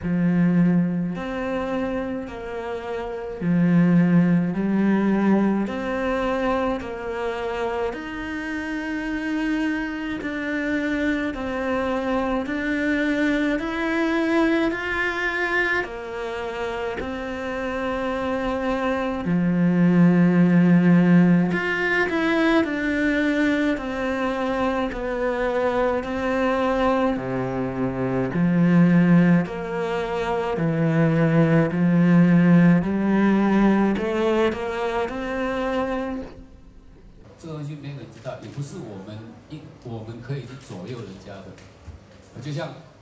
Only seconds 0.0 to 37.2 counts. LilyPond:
\new Staff \with { instrumentName = "cello" } { \time 4/4 \tempo 4 = 53 f4 c'4 ais4 f4 | g4 c'4 ais4 dis'4~ | dis'4 d'4 c'4 d'4 | e'4 f'4 ais4 c'4~ |
c'4 f2 f'8 e'8 | d'4 c'4 b4 c'4 | c4 f4 ais4 e4 | f4 g4 a8 ais8 c'4 | }